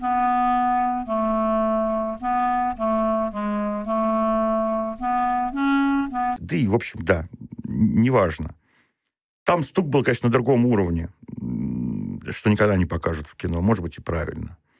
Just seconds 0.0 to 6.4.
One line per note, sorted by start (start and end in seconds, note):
0.00 1.06 B3
1.06 2.17 A3
2.20 2.76 B3
2.76 3.31 A3
3.31 3.85 G#3
3.85 4.96 A3
4.99 5.52 B3
5.52 6.08 C#4
6.10 6.36 B3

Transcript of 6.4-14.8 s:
Да и, в общем, да, неважно. Там стук был, конечно, на другом уровне, что никогда не покажут в кино. Может быть, и правильно